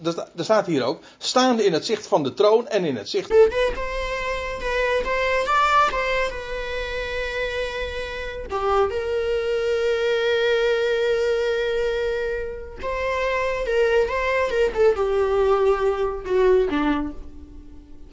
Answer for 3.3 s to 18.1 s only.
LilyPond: \new Staff \with { instrumentName = "viola" } { \time 4/4 \tempo 4 = 139 a'8 b'8 c''2 b'4 | c''4 d''4 c''4 b'4~ | b'1 | g'4 ais'2.~ |
ais'1~ | ais'2 c''2 | ais'4 c''4 ais'8 a'8 g'4~ | g'2 fis'4 d'4 | }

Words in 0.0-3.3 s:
er staat hier ook, staande in het zicht van de troon en in het zicht